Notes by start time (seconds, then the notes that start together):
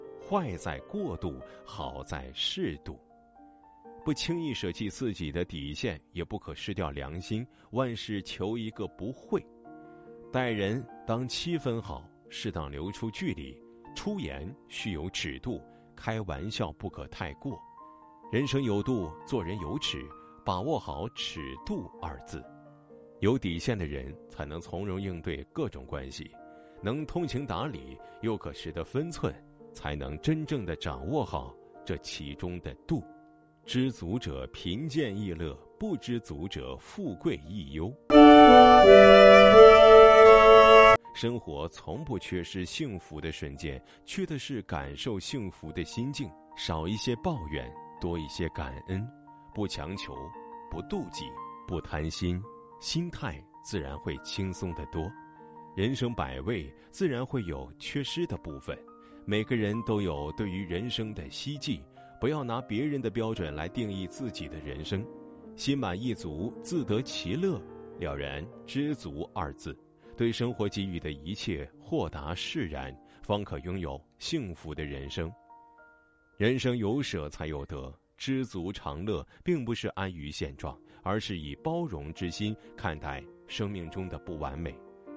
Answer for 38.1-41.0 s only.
38.10 D4 A4 D5 F#5
38.46 B3
38.82 G3 B4 E5
39.51 A3 A4
40.25 C#5